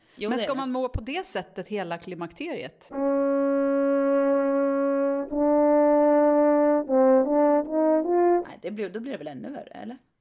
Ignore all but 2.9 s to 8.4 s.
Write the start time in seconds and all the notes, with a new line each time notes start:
2.91 C#4
5.30 D4
6.86 C4
7.24 D4
7.64 D#4
8.03 F4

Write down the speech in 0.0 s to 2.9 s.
Jo, men det ska det. man må på det sättet hela klimakteriet?